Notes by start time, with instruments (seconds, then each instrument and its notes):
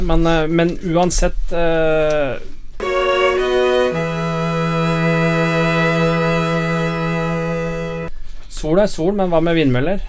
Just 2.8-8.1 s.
2.80 cello A#3, viola F#4, violin C#5
3.37 cello B3, violin B4 D#5
3.91 cello E3, viola G#4, violin E5